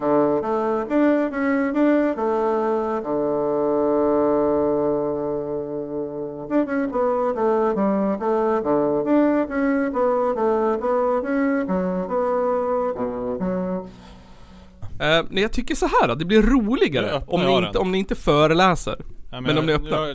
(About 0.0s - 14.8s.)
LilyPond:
\new Staff \with { instrumentName = "bassoon" } { \time 4/4 \tempo 4 = 139 d4 a4 d'4 cis'4 | d'4 a2 d4~ | d1~ | d2. d'8 cis'8 |
b4 a4 g4 a4 | d4 d'4 cis'4 b4 | a4 b4 cis'4 fis4 | b2 b,4 fis4 | }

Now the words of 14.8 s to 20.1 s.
Eh, nej jag tycker så här det blir roligare om ni, inte, den. om ni inte föreläser. Nej, men om ni öppnar.